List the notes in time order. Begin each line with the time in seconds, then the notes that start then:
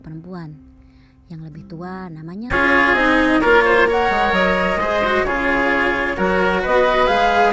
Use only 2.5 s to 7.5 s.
2.50 C#4 F4 G#4 C#5
2.93 C4 D#4 D#5
3.40 A#3 F4 A#4 C#5
3.65 C5
3.87 A#4 C#5 F#5
4.10 G#3
4.32 F#3 D#5
4.76 G#3 G#4 C5
5.04 F#4
5.24 C#3 F4 G#4 C#5
6.16 F#3 F#4 A#4
6.62 B3 B4 D#5
7.06 G#3 G#4 F5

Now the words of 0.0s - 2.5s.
perempuan, yang lebih tua namanya